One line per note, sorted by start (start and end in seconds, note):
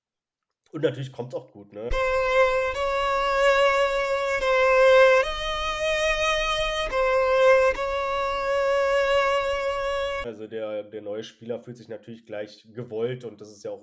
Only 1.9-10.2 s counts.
1.91 2.74 C5
2.74 4.40 C#5
4.40 5.22 C5
5.22 6.89 D#5
6.90 7.74 C5
7.75 10.24 C#5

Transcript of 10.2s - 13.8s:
Also der, der neue Spieler fühlt sich natürlich gleich gewollt und das ist ja auch